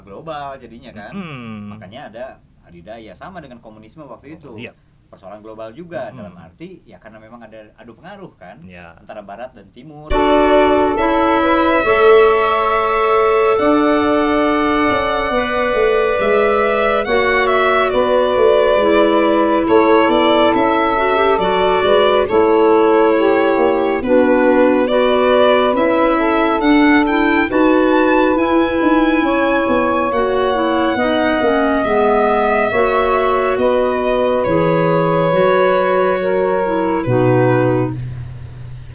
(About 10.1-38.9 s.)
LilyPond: <<
  \new Staff \with { instrumentName = "violin" } { \time 4/4 \tempo 4 = 69 d''4 e''2. | fis''2. e''4 | fis''8 e''8 d''2 cis''8 d''8 | e''4 d''4 cis''2 |
b'4 d''4 e''4 fis''8 g''8 | a''4 gis''2 fis''4~ | fis''4 e''2 dis''4 | cis''2. b'4 | }
  \new Staff \with { instrumentName = "saxophone" } { \time 4/4 a'4. b'8 cis''2 | d''1 | cis''4 b'2 a'4~ | a'4. b'8 a'4 g'4 |
fis'4 b'4. a'4. | b'2 cis''2 | dis''2 cis''4 b'4~ | b'2 ais'4 fis'4 | }
  \new Staff \with { instrumentName = "clarinet" } { \time 4/4 fis'4 e'4 a'2~ | a'2 b'2 | fis'2 e'2~ | e'8 fis'16 g'16 fis'4 e'2 |
d'4 fis'4 e'4 d'8 e'8 | fis'4 e'2 fis'8 e'8 | dis'8 cis'8 b4 fis'2 | gis'4 fis'4. e'8 dis'4 | }
  \new Staff \with { instrumentName = "tuba" } { \time 4/4 d'4 cis'4 a2 | d'4. cis'8 b8 a8 gis4 | ais4 b8 a8 gis4 a8 b8 | cis'4 fis8 gis8 a4. ais8 |
b2 cis'4 d'4 | dis'4 e'8 dis'8 cis'8 b8 ais4 | b8 ais8 gis4 ais4 b4 | e4 fis2 b,4 | }
>>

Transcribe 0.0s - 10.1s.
global jadinya kan Hmm. makanya ada adidaya sama dengan komunisme waktu itu Iya. persoalan global juga Hmm. dalam arti ya karena memang ada adu pengaruh kan Ya. antara barat dan timur